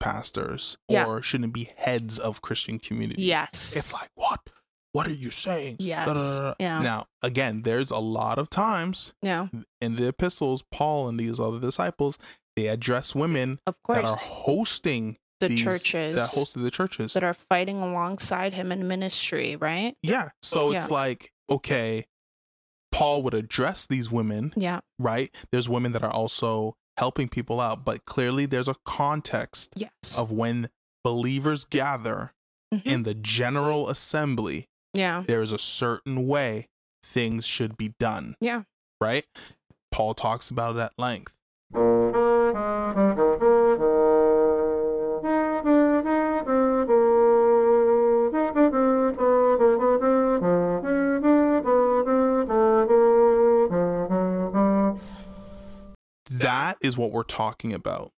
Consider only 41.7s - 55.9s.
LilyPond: \new Staff \with { instrumentName = "bassoon" } { \time 4/4 \tempo 4 = 145 ais,4 ais4 gis4 g8 dis8 | ais4 dis2.~ | dis8 dis'4 d'4 dis'4 c'8~ | c'8 ais2.~ ais8 |
dis'8 d'8 c'4 b4 ais8 b8 | c'4 f4 cis'4 d'4 | b4 c'4 a4 ais4~ | ais4 f4 fis4 g4 | }